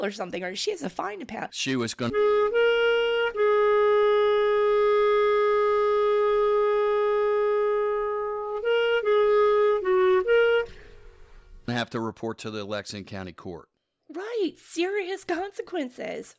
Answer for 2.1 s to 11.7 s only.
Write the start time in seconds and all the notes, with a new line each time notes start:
2.10 G#4
2.50 A#4
3.34 G#4
8.63 A#4
9.02 G#4
9.81 F#4
10.24 A#4